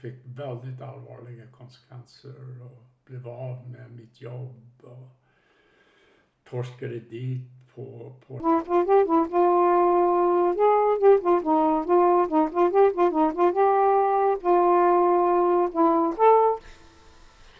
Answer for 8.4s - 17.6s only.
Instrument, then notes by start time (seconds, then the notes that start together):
saxophone
8.40 E4
8.65 F4
8.84 G4
9.05 E4
9.28 F4
10.55 G#4
10.98 G4
11.20 F4
11.42 D#4
11.84 F4
12.28 D#4
12.51 F4
12.70 G4
12.92 F4
13.10 D#4
13.33 F4
13.52 G4
14.40 F4
15.71 E4
16.16 A4